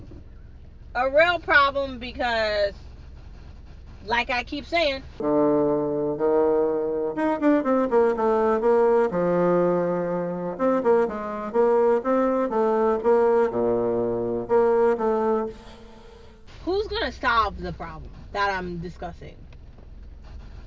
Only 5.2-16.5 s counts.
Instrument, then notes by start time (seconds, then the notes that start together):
bassoon
5.20 D3
6.17 D#3
7.15 D#4
7.40 D4
7.63 C4
7.90 A#3
8.16 A3
8.60 A#3
9.10 F3
10.57 C4
10.83 A#3
11.08 G#3
11.52 A#3
12.03 C4
12.49 A3
13.03 A#3
13.50 A#2
14.48 A#3
14.97 A3